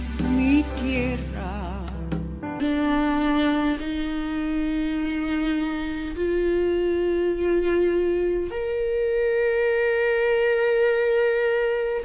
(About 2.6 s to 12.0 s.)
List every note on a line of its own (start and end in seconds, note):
2.60 3.78 D4
3.79 6.15 D#4
6.15 8.50 F4
8.50 12.03 A#4